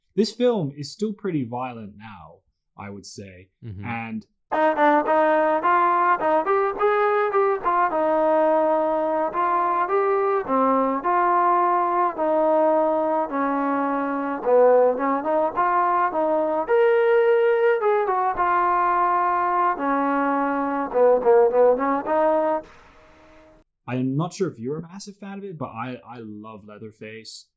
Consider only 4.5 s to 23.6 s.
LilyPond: \new Staff \with { instrumentName = "trombone" } { \time 4/4 \tempo 4 = 106 dis'8 d'8 dis'4 f'4 dis'8 g'8 | gis'4 g'8 f'8 dis'2~ | dis'8 f'4 g'4 c'4 f'8~ | f'4. dis'2 cis'8~ |
cis'4. b4 cis'8 dis'8 f'8~ | f'8 dis'4 ais'2 gis'8 | fis'8 f'2~ f'8 cis'4~ | cis'4 b8 ais8 b8 cis'8 dis'4 | }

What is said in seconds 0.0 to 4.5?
This film is still pretty violent now, I would say. Mm-hmm. and